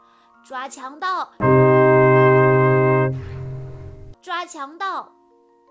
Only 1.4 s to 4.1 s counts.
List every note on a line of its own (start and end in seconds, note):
1.40 3.14 C3
1.40 3.11 D#4
1.40 3.14 G4
1.40 3.13 C5